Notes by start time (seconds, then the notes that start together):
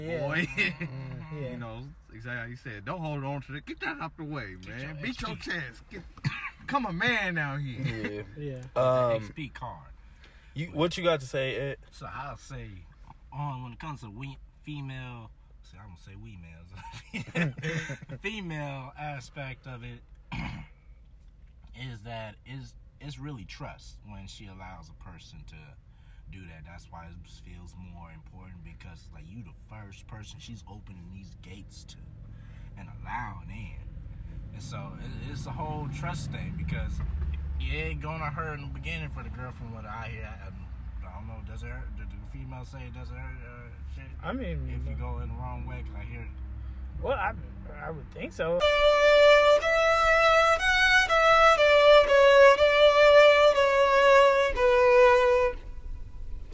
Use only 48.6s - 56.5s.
48.60 D5
49.61 E5
50.59 F#5
51.09 E5
51.57 D5
52.08 C#5
52.57 D5
53.54 C#5
54.55 B4